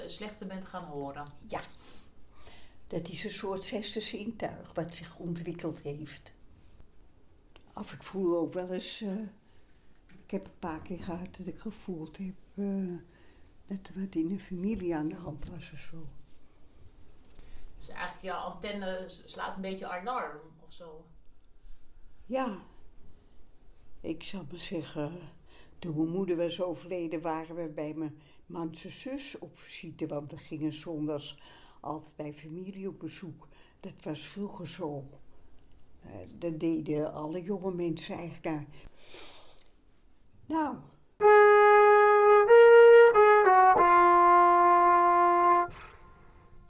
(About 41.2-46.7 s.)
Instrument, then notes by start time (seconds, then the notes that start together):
trombone
41.20 G#4
42.47 A#4
43.14 G#4
43.45 F#4
43.77 F4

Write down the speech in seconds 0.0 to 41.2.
slechter bent gaan horen? Ja. Dat is een soort zesde zintuig wat zich ontwikkeld heeft. Of ik voel ook wel eens. eh, ik heb een paar keer gehad dat ik gevoeld heb. eh, dat er wat in de familie aan de hand was of zo. Dus eigenlijk je antenne slaat een beetje alarm of zo. Ja. Ik zal maar zeggen. Toen mijn moeder was overleden, waren we bij mijn manse zus op visite. Want we gingen zondags altijd bij familie op bezoek. Dat was vroeger zo. Eh, dat deden alle jonge mensen eigenlijk naar. Nou,